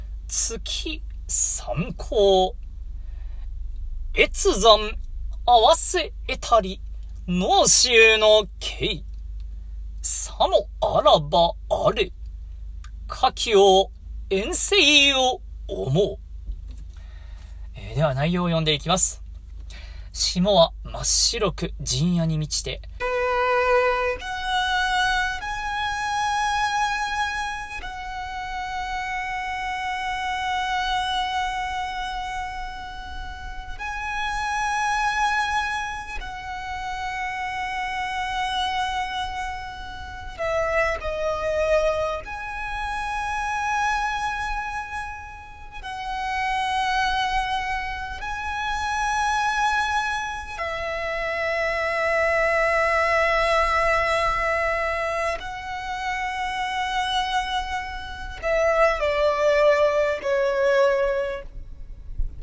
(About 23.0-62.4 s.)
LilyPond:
\new Staff \with { instrumentName = "violin" } { \time 4/4 \tempo 4 = 50 b'4 fis''4 gis''2 | fis''1~ | fis''4 gis''2 fis''4~ | fis''2~ fis''8 e''8 dis''4 |
gis''2. fis''4~ | fis''4 gis''2 e''4~ | e''2. fis''4~ | fis''4. e''8 d''4 cis''4 | }